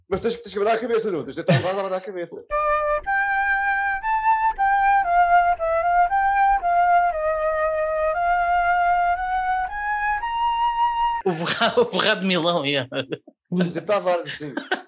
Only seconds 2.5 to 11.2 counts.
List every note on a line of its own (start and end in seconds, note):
2.50 3.01 D5
3.05 4.01 G5
4.01 4.53 A5
4.57 5.03 G5
5.03 5.55 F5
5.58 5.82 E5
5.82 6.08 F5
6.09 6.60 G5
6.61 7.12 F5
7.12 8.13 D#5
8.13 9.15 F5
9.15 9.67 F#5
9.68 10.19 G#5
10.20 11.21 A#5